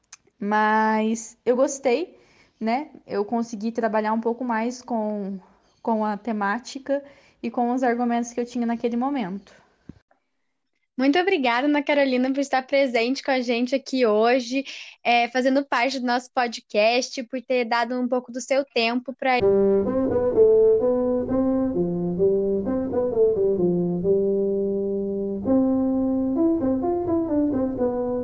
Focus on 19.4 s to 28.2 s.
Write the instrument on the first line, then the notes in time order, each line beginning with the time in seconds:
tuba
19.40 G3
19.85 C4
20.10 B3
20.34 A3
20.80 B3
21.28 C4
21.74 F3
22.17 G3
22.66 C4
22.92 B3
23.11 A3
23.35 G3
23.57 F3
24.03 G3
25.45 C4
26.36 E4
26.61 C4
26.82 F4
27.07 E4
27.28 D4
27.52 C4
27.78 B3